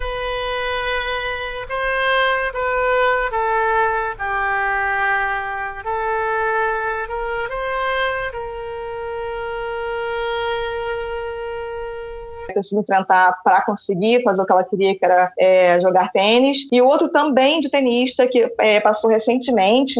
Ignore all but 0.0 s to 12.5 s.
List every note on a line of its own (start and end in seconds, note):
0.00 1.66 B4
1.69 2.52 C5
2.53 3.31 B4
3.31 4.14 A4
4.19 5.84 G4
5.84 7.08 A4
7.08 7.48 A#4
7.48 8.32 C5
8.33 12.49 A#4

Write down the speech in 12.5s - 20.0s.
precisa enfrentar para conseguir fazer o que ela queria, que era é, jogar tênis. E o outro também de tenista, que é, passou recentemente,